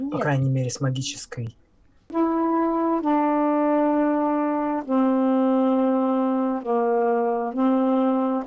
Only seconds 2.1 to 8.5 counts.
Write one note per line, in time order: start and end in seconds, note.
2.10 3.01 E4
3.01 4.83 D4
4.84 6.62 C4
6.62 7.53 A#3
7.53 8.43 C4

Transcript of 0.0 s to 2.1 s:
нет, крайней мере, с магической